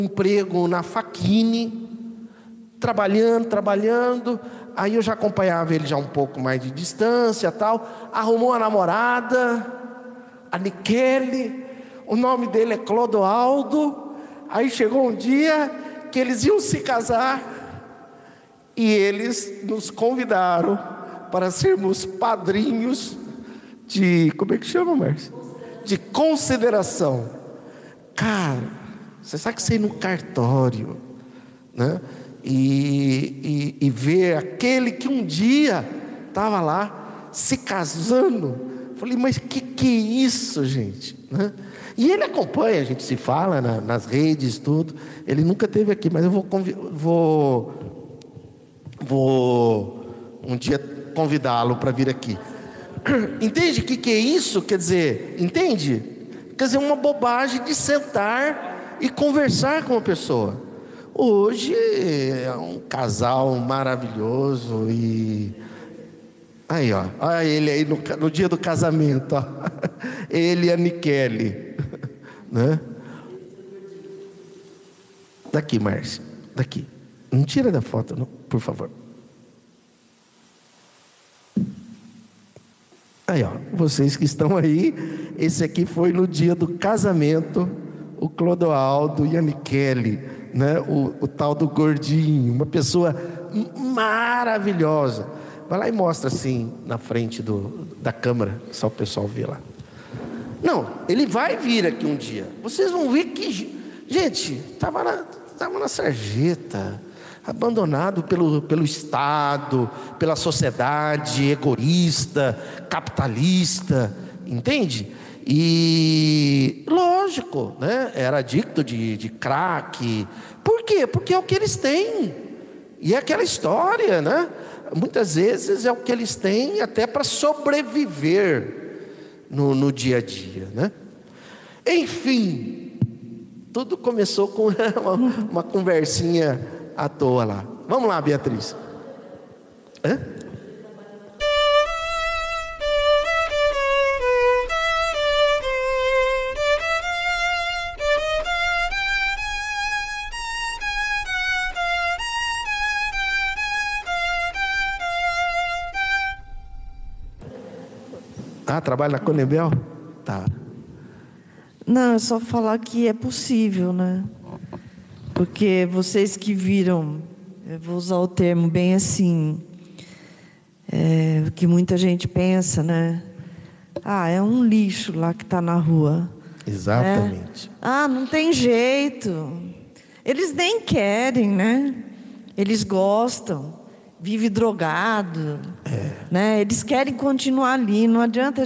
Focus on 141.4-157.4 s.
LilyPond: \new Staff \with { instrumentName = "violin" } { \time 4/4 \tempo 4 = 128 d''4 e''2 d''4 | e''8 d''8 cis''4 b'4 e''4 | d''4 c''2 d''8 e''8 | f''2 d''8 dis''8 f''4 |
g''4 gis''2 ais''4 | gis''4 fis''4 f''4 ais''4 | gis''4 g''4 gis''4 f''4 | g''4 f''2 g''4 | }